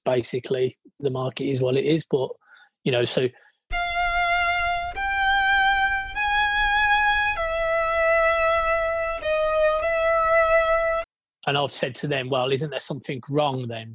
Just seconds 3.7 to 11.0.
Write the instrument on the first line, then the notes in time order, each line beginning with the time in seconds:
violin
3.72 F5
4.94 G5
6.14 G#5
7.36 E5
9.22 D#5
9.82 E5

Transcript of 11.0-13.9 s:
and I've said to them, well, isn't there something wrong then?